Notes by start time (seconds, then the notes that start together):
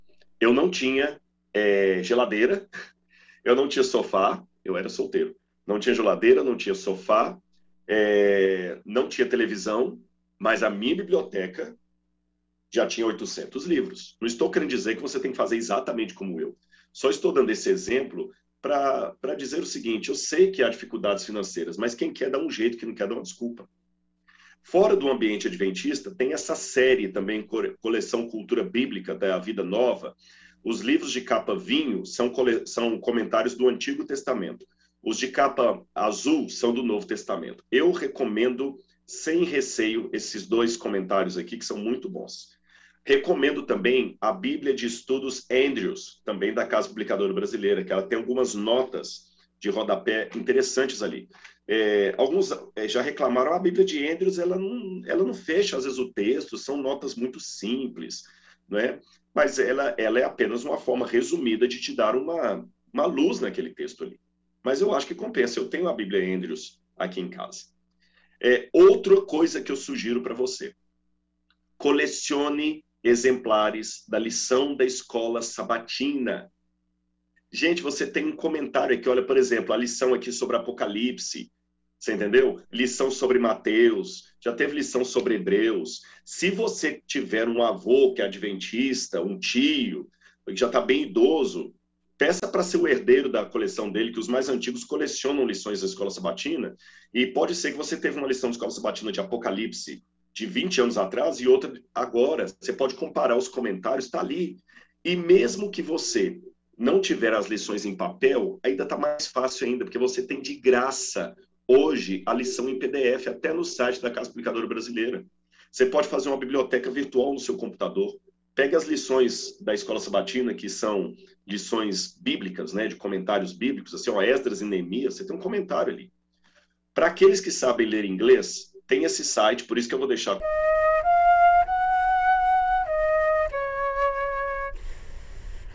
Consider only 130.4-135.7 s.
130.40 D#5
131.02 F5
131.65 F#5
132.86 D#5
133.51 C#5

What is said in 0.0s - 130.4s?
eu não tinha é, geladeira, eu não tinha sofá, eu era solteiro, não tinha geladeira, não tinha sofá, é, não tinha televisão, mas a minha biblioteca já tinha 800 livros. Não estou querendo dizer que você tem que fazer exatamente como eu. Só estou dando esse exemplo para dizer o seguinte: eu sei que há dificuldades financeiras, mas quem quer dá um jeito, quem não quer dá uma desculpa. Fora do ambiente adventista, tem essa série também, Coleção Cultura Bíblica da Vida Nova. Os livros de capa vinho são, são comentários do Antigo Testamento. Os de capa azul são do Novo Testamento. Eu recomendo sem receio esses dois comentários aqui, que são muito bons. Recomendo também a Bíblia de Estudos Andrews, também da Casa Publicadora Brasileira, que ela tem algumas notas de rodapé interessantes ali. É, alguns é, já reclamaram, ah, a Bíblia de Andrews, ela não, ela não fecha, às vezes, o texto, são notas muito simples, né? Mas ela, ela é apenas uma forma resumida de te dar uma, uma luz naquele texto ali. Mas eu acho que compensa, eu tenho a Bíblia Andrews aqui em casa. É, outra coisa que eu sugiro para você, colecione exemplares da lição da escola sabatina. Gente, você tem um comentário aqui, olha, por exemplo, a lição aqui sobre Apocalipse, você entendeu? Lição sobre Mateus, já teve lição sobre Hebreus. Se você tiver um avô que é adventista, um tio, que já está bem idoso, Peça para ser o herdeiro da coleção dele, que os mais antigos colecionam lições da escola sabatina, e pode ser que você teve uma lição de escola sabatina de Apocalipse de 20 anos atrás e outra agora. Você pode comparar os comentários, está ali. E mesmo que você não tiver as lições em papel, ainda está mais fácil ainda, porque você tem de graça hoje a lição em PDF, até no site da Casa Publicadora Brasileira. Você pode fazer uma biblioteca virtual no seu computador. Pega as lições da Escola Sabatina, que são lições bíblicas, né, de comentários bíblicos, assim, ó, Esdras e Neemias, você tem um comentário ali. Para aqueles que sabem ler inglês, tem esse site, por isso que eu vou deixar